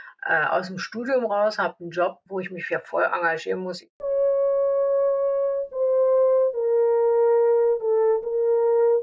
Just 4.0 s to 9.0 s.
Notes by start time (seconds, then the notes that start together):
4.00 C#5
5.71 C5
6.53 A#4
7.80 A4
8.23 A#4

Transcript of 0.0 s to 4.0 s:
äh, aus dem Studium raus, habe einen Job, wo ich mich ja voll engagieren muss.